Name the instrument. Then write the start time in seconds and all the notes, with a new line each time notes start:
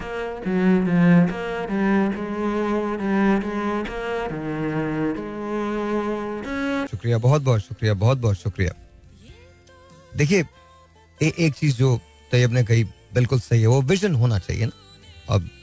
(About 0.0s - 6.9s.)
cello
0.00 A#3
0.45 F#3
0.86 F3
1.30 A#3
1.68 G3
2.15 G#3
2.98 G3
3.42 G#3
3.88 A#3
4.30 D#3
5.15 G#3
6.44 C#4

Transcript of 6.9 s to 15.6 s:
चीज़ जो तैयब ने कही, बिल्कुल सही है, वो विजन होना चाहिए ना। अब